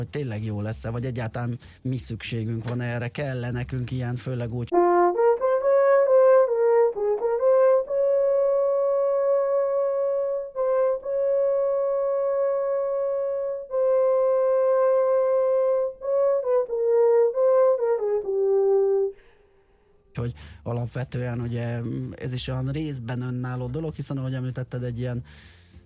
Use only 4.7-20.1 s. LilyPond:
\new Staff \with { instrumentName = "horn" } { \time 4/4 \tempo 4 = 133 f'4 ais'8 c''8 cis''4 c''4 | ais'4 gis'8 ais'8 c''4 cis''4~ | cis''1~ | cis''4 c''4 cis''2~ |
cis''1 | c''1~ | c''4 cis''4 b'8 ais'4. | c''4 ais'8 gis'8 g'2 | }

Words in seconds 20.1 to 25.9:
hogy alapvetően ugye ez is olyan részben önálló dolog, hiszen ahogy említetted, egy ilyen